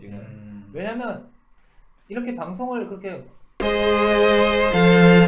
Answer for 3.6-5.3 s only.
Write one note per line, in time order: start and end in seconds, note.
3.60 4.71 G#3
3.60 4.72 G#4
3.60 5.28 C5
3.60 4.72 D#5
4.72 5.28 F3
4.72 5.28 A4
4.72 5.28 F5